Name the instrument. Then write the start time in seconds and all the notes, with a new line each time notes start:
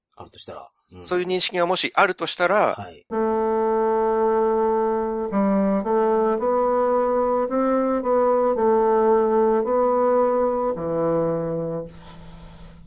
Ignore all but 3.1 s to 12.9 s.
bassoon
3.10 A3
5.31 G3
5.83 A3
6.38 B3
7.48 C4
8.02 B3
8.54 A3
9.64 B3
10.75 E3